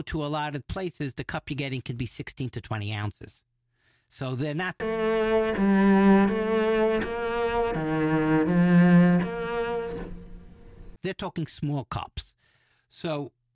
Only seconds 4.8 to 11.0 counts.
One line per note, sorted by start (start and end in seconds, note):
4.80 5.53 A3
5.57 6.28 G3
6.28 7.02 A3
7.03 7.74 A#3
7.74 8.46 D#3
8.46 9.19 F3
9.23 9.96 A#3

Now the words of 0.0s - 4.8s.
to a lot of places, the cup you're getting could be sixteen to twenty ounces. So they're not.